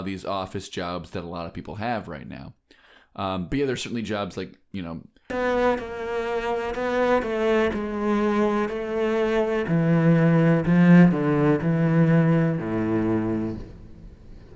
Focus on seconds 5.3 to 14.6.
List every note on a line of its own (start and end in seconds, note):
5.30 5.78 B3
5.78 6.74 A#3
6.74 7.22 B3
7.22 7.70 A3
7.73 8.68 G#3
8.68 9.65 A3
9.68 10.64 E3
10.65 11.11 F3
11.11 11.59 D3
11.61 12.58 E3
12.58 13.55 A2